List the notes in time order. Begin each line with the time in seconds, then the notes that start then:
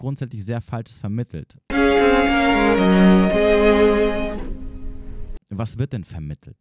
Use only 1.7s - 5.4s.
1.70 C#4 G#4 F5
1.99 C4
2.27 A#3 A#4
2.53 G#3
2.77 F#3 D#5
3.29 G#3 C4 G#4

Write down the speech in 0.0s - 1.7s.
grundsätzlich sehr Falsches vermittelt.